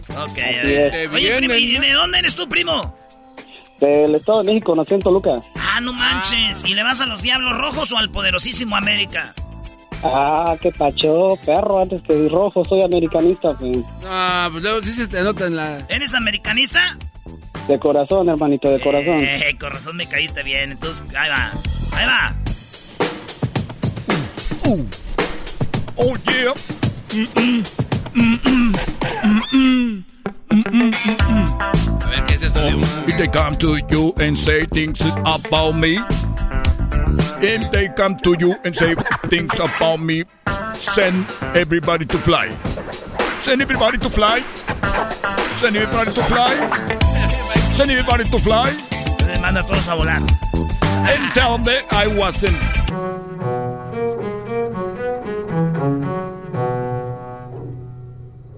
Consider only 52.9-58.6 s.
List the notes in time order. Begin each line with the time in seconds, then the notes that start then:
52.90 F#3
53.41 B2
53.92 A#3
54.21 G#3
54.46 A#3
54.73 F#3
54.96 B3
55.24 G#3
55.50 E3
55.77 C#3
56.03 F#3
56.54 B2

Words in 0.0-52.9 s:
Ok. Oye, primo, ¿y de dónde eres tú, primo? Del Estado de México, nací en Toluca. Ah, no manches. ¿Y le vas a los Diablos Rojos o al poderosísimo América? Ah, qué pacho, perro, antes que rojo, soy americanista, pues. Ah, pues luego sí se te nota en la... ¿Eres americanista? De corazón, hermanito, de corazón. Eh, con razón me caíste bien. Entonces, ahí va. Ahí va. Oh yeah. Mm-mm. Mm-mm. Mm-mm. A ver, ¿qué es esto? If they come to you and say things about me, if they come to you and say things about me, send everybody to fly. Send everybody to fly. Send everybody to fly. Send everybody to fly. Manda a todos a volar. And tell them I wasn't.